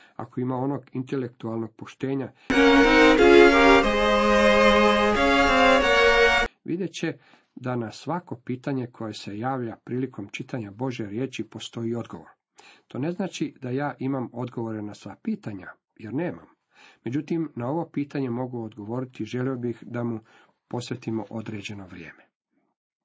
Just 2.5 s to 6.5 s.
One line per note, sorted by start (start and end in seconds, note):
2.50 2.84 A#3
2.50 2.84 C#4
2.50 3.17 A#4
2.50 3.16 F#5
2.84 3.17 C4
2.84 3.17 D#4
3.17 3.83 C#4
3.17 3.51 F4
3.17 3.50 G#4
3.17 3.83 F5
3.50 3.84 G4
3.50 3.81 A#4
3.81 5.15 G#3
3.81 5.82 G#4
3.81 5.13 C5
3.81 5.15 D#5
5.15 5.47 C#4
5.15 6.46 C#5
5.15 5.81 F5
5.47 5.80 C4
5.80 6.46 A#3
5.80 6.46 A#4
5.80 6.46 F#5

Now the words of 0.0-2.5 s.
ako ima onog intelektualnog poštenja,